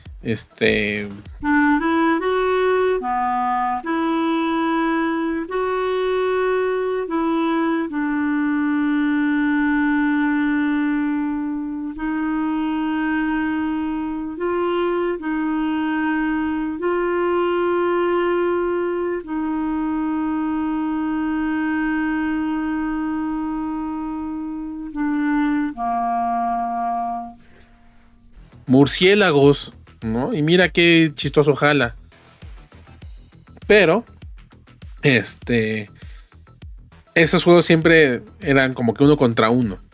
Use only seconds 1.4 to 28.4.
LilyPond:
\new Staff \with { instrumentName = "clarinet" } { \time 4/4 \tempo 4 = 74 d'8 e'8 fis'4 b4 e'4~ | e'4 fis'2 e'4 | d'1~ | d'4 dis'2. |
f'4 dis'2 f'4~ | f'2 dis'2~ | dis'1~ | dis'4 d'4 ais2 | }